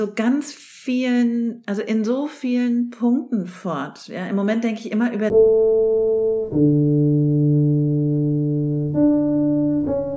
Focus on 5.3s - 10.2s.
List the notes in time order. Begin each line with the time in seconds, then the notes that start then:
5.30 A3
6.51 D3
8.94 D4
9.86 C#4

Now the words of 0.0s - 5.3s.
so ganz vielen, also in so vielen Punkten fort. Ja, im Moment denke ich immer über